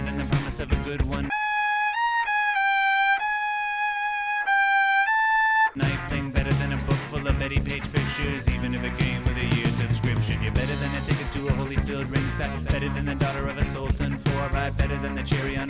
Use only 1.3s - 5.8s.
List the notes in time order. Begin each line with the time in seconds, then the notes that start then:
1.30 G#5
1.93 A#5
2.25 G#5
2.55 G5
3.19 G#5
4.46 G5
5.06 A5